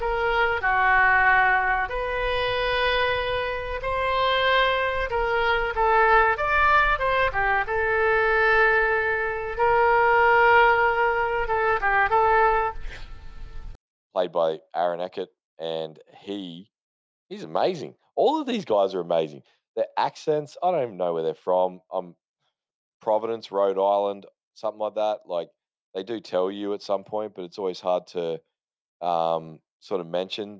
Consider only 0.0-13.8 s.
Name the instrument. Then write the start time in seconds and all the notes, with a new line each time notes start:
oboe
0.00 A#4
0.61 F#4
1.89 B4
3.82 C5
5.09 A#4
5.75 A4
6.37 D5
6.99 C5
7.32 G4
7.67 A4
9.57 A#4
11.47 A4
11.81 G4
12.10 A4